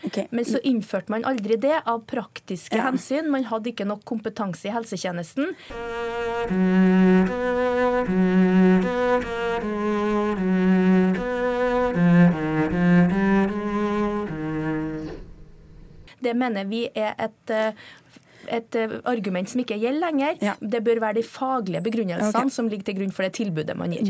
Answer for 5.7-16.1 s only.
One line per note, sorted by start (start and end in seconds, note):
5.70 6.48 A#3
6.49 7.27 F#3
7.27 8.05 B3
8.07 8.82 F#3
8.82 9.21 B3
9.22 9.61 A#3
9.61 10.36 G#3
10.36 11.14 F#3
11.17 11.94 B3
11.94 12.31 F3
12.31 12.70 D#3
12.71 13.10 F3
13.10 13.49 G3
13.49 14.26 G#3
14.29 15.06 D#3